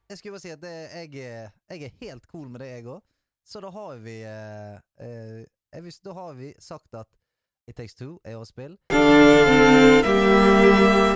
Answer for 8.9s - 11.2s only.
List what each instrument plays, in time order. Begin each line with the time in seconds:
8.90 cello D3, viola D4, violin A4 F5
9.46 viola C4
10.02 cello G3, viola A#3, violin G4 E5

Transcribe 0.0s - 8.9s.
jeg skulle bare si at det, jeg, er- jeg er helt cool med det, jeg òg. Så da har vi eh, eh, Da har vi sagt at It Takes Two er årets spill.